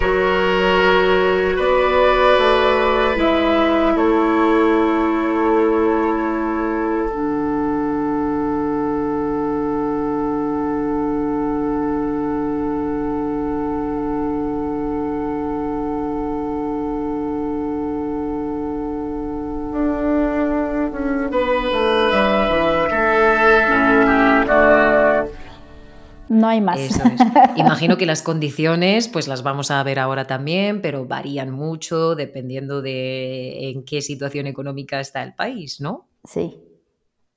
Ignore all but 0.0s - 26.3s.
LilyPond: <<
  \new Staff \with { instrumentName = "flute" } { \time 4/4 \tempo 4 = 76 cis''2 d''2 | e''4 cis''2.~ | cis''4 fis''2.~ | fis''1~ |
fis''1~ | fis''1~ | fis''1 | e''2. d''4 | }
  \new Staff \with { instrumentName = "oboe" } { \time 4/4 ais'2 b'2~ | b'4 a'2.~ | a'1~ | a'1~ |
a'1~ | a'1~ | a'2. b'4~ | b'4 a'4. g'8 fis'4 | }
  \new Staff \with { instrumentName = "clarinet" } { \time 4/4 fis'1 | e'1~ | e'4 d'2.~ | d'1~ |
d'1~ | d'1~ | d'1~ | d'2 cis'4 a4 | }
  \new Staff \with { instrumentName = "bassoon" } { \time 4/4 fis2 b4 a4 | gis4 a2.~ | a4 d2.~ | d1~ |
d1~ | d1~ | d4 d'4. cis'8 b8 a8 | g8 e8 a4 a,4 d4 | }
>>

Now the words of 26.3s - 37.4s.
No hay más. Imagino que las condiciones, pues las vamos a ver ahora también, pero varían mucho dependiendo de en qué situación económica está el país, ¿no? Sí.